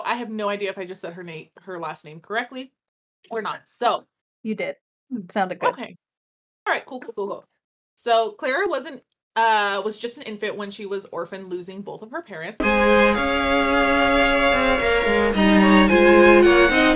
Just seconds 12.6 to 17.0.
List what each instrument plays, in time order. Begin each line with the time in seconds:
12.60 cello G#3, viola G#4, violin C5 G#5
13.14 cello C#4, violin C#5 F5
14.52 cello C4
14.80 cello A#3, viola A#4
15.05 cello G#3
15.33 cello G3, viola D#4, violin D#5 A#5
15.61 violin C#5
15.87 cello G#3, viola F4, violin C5 G#5
16.41 cello A#3, violin C#5 F#5
16.69 cello C4, viola D#4, violin D#5